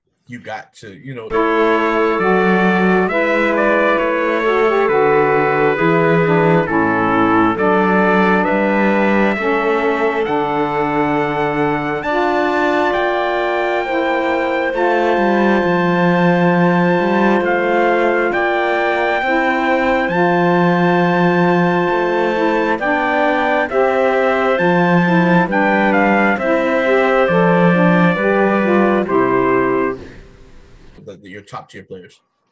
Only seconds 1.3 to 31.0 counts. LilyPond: <<
  \new Staff \with { instrumentName = "trumpet" } { \time 4/4 \tempo 4 = 67 cis''4 d''4 e''8 d''8 cis''4 | b'2 a'4 d''4 | e''2 fis''2 | a''4 g''2 a''4~ |
a''2 f''4 g''4~ | g''4 a''2. | g''4 e''4 a''4 g''8 f''8 | e''4 d''2 c''4 | }
  \new Staff \with { instrumentName = "clarinet" } { \time 4/4 a'2 b'4. a'8~ | a'4 gis'4 e'4 a'4 | b'4 a'2. | d''2 c''2~ |
c''2. d''4 | c''1 | d''4 c''2 b'4 | c''2 b'4 g'4 | }
  \new Staff \with { instrumentName = "saxophone" } { \time 4/4 e'4 fis'4 e'4. fis'16 g'16 | fis'4 e'8 d'8 cis'4 d'4~ | d'4 cis'4 d'2 | f'2 e'4 f'4~ |
f'1 | e'4 f'2~ f'8 e'8 | d'4 g'4 f'8 e'8 d'4 | e'8 g'8 a'8 d'8 g'8 f'8 e'4 | }
  \new Staff \with { instrumentName = "cello" } { \time 4/4 a4 fis4 gis4 a4 | d4 e4 a,4 fis4 | g4 a4 d2 | d'4 ais2 a8 g8 |
f4. g8 a4 ais4 | c'4 f2 a4 | b4 c'4 f4 g4 | c'4 f4 g4 c4 | }
>>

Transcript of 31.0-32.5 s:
the, the your top tier players.